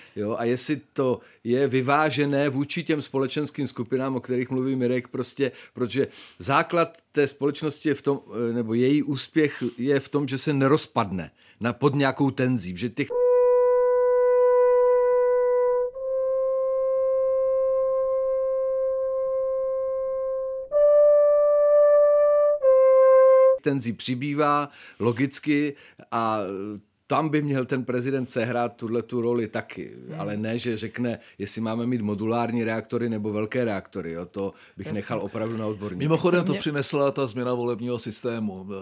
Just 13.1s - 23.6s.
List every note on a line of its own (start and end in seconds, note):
13.10 15.93 B4
15.93 20.69 C5
20.71 22.61 D5
22.61 23.56 C5